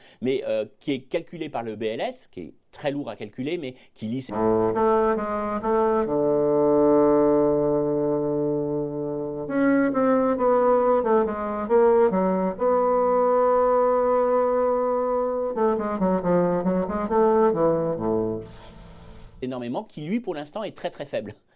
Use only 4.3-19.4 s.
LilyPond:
\new Staff \with { instrumentName = "bassoon" } { \time 4/4 \tempo 4 = 136 a,4 a4 gis4 a4 | d1~ | d2.~ d8. cis'16~ | cis'8. c'4 b4. a8 gis16~ |
gis8. ais4 fis4 b4~ b16~ | b1~ | b4. a8 gis8 fis8 f4 | fis8 gis8 a4 e4 a,4 | }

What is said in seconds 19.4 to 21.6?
énormément, qui lui, pour l'instant, est très très faible.